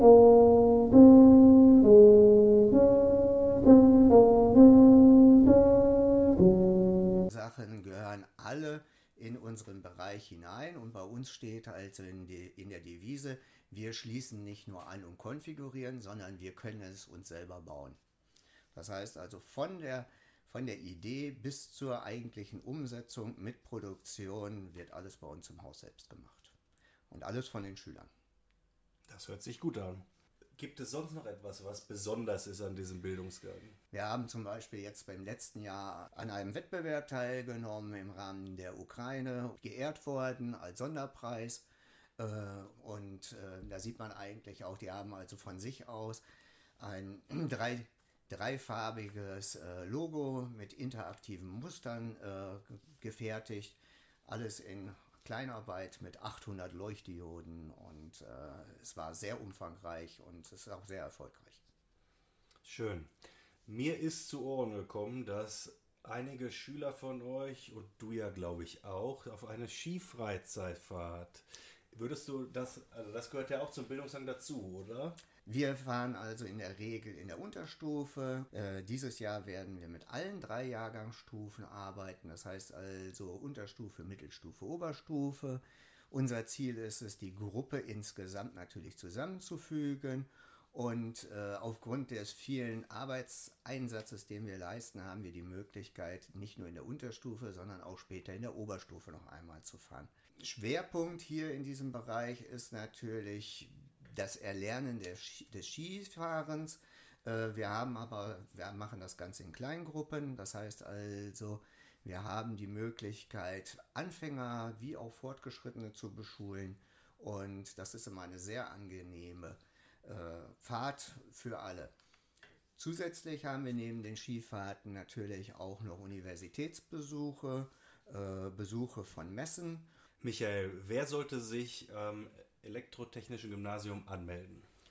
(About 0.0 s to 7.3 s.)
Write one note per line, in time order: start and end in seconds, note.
0.00 0.91 A#3
0.92 1.83 C4
1.83 2.71 G#3
2.71 3.62 C#4
3.65 4.10 C4
4.10 4.54 A#3
4.54 5.45 C4
5.46 6.37 C#4
6.38 7.29 F#3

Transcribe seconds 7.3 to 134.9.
Sachen gehören alle in unseren Bereich hinein und bei uns steht also in, die, in der Devise, wir schließen nicht nur an und konfigurieren, sondern wir können es uns selber bauen. Das heißt also von der, von der Idee bis zur eigentlichen Umsetzung mit Produktion wird alles bei uns im Haus selbst gemacht. Und alles von den Schülern. Das hört sich gut an. Gibt es sonst noch etwas, was besonders ist an diesem Bildungsgarten? Wir haben zum Beispiel jetzt beim letzten Jahr an einem Wettbewerb teilgenommen im Rahmen der Ukraine, geehrt worden als Sonderpreis. Äh, und äh, da sieht man eigentlich auch, die haben also von sich aus ein drei, dreifarbiges äh, Logo mit interaktiven Mustern gefertigt. Alles in Kleinarbeit mit 800 Leuchtdioden und äh, es war sehr umfangreich und es ist auch sehr erfolgreich. Schön. Mir ist zu Ohren gekommen, dass einige Schüler von euch und du ja glaube ich auch auf eine Skifreizeitfahrt. Würdest du das, also das gehört ja auch zum Bildungsgang dazu, oder? Wir fahren also in der Regel in der Unterstufe. Äh, dieses Jahr werden wir mit allen drei Jahrgangsstufen arbeiten. Das heißt also Unterstufe, Mittelstufe, Oberstufe. Unser Ziel ist es, die Gruppe insgesamt natürlich zusammenzufügen. Und äh, aufgrund des vielen Arbeitseinsatzes, den wir leisten, haben wir die Möglichkeit, nicht nur in der Unterstufe, sondern auch später in der Oberstufe noch einmal zu fahren. Schwerpunkt hier in diesem Bereich ist natürlich das Erlernen des, des Skifahrens. Äh, wir haben aber, wir machen das Ganze in Kleingruppen. Das heißt also, wir haben die Möglichkeit, Anfänger wie auch Fortgeschrittene zu beschulen. Und das ist immer eine sehr angenehme äh, Fahrt für alle. Zusätzlich haben wir neben den Skifahrten natürlich auch noch Universitätsbesuche, äh, Besuche von Messen. Michael, wer sollte sich ähm, Elektrotechnische Gymnasium anmelden?